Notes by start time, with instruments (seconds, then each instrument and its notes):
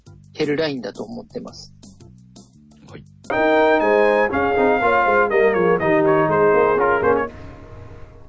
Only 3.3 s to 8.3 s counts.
3.30 trombone D#4, tuba D#4, horn A#4, trumpet G5
3.80 tuba G#3, horn C5, trumpet G#5
4.30 trombone C#4, tuba C#4, horn G#4, trumpet F5
4.55 tuba C4, trombone D#4
4.81 tuba A#3, trombone F4, horn C#5
5.03 tuba G#3, horn C5
5.29 tuba G3, trombone A#3, horn A#4, trumpet D#5
5.53 tuba F3, horn G#4, trumpet C#5
5.79 tuba D#3, trombone D#4, horn G4, trumpet D#5
6.05 trumpet C#5
6.27 tuba G#3, horn G#4, trumpet C5
6.53 tuba A#3
6.76 tuba C#4, trombone F4, trumpet A#4
7.02 tuba A#3, trombone C#4, trumpet C5
7.16 trumpet C#5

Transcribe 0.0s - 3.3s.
減るラインだと思ってます。はい。